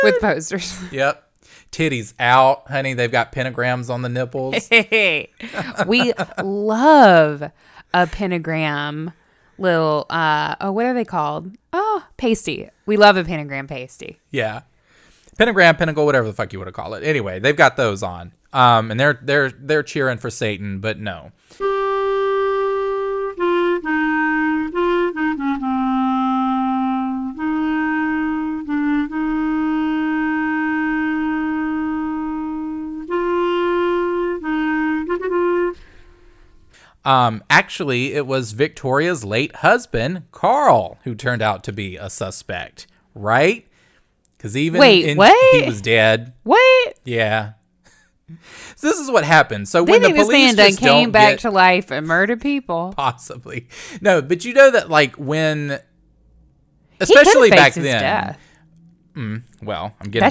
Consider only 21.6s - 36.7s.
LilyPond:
\new Staff \with { instrumentName = "clarinet" } { \time 4/4 \tempo 4 = 136 g'1 | f'4 dis'2 f'4 | dis'8 cis'8 c'2.~ | c'4 dis'2. |
d'4 dis'2.~ | dis'1~ | dis'2 f'2~ | f'4 dis'4. f'16 fis'16 f'4 | }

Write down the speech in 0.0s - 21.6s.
with posters. Yep. Titties out, honey. They've got pentagrams on the nipples. we love a pentagram little uh oh what are they called? Oh, pasty. We love a pentagram pasty. Yeah. Pentagram, pentacle, whatever the fuck you want to call it. Anyway, they've got those on. Um, and they're they're they're cheering for Satan, but no.